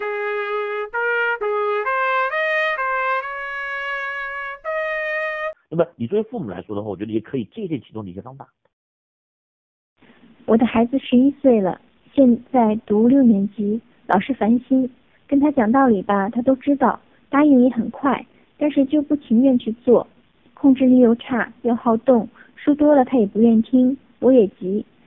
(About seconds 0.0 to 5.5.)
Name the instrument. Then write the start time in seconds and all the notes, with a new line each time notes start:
trumpet
0.00 G#4
0.93 A#4
1.41 G#4
1.84 C5
2.30 D#5
2.77 C5
3.21 C#5
4.64 D#5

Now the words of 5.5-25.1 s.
那么你作为父母来说的话，我觉得也可以借鉴其中的一些方法。我的孩子十一岁了，现在读六年级，老是烦心，跟他讲道理吧，他都知道，答应也很快，但是就不情愿去做，控制力又差，又好动，说多了他也不愿听，我也急。